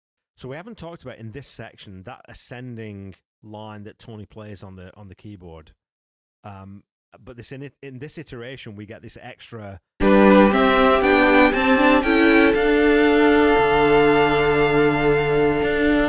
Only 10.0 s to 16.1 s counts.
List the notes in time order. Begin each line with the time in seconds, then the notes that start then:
10.00 G3 D4 G4 B4
10.50 C4 E5
11.01 B3 D4 G5
11.52 C4 A5
11.77 D4
12.02 C#4 E4 A4 G5
12.54 D4 F5
13.58 D3
15.62 D4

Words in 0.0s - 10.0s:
So we haven't talked about in this section that ascending line that Tony plays on the on the keyboard. Um, but this in it, in this iteration we get this extra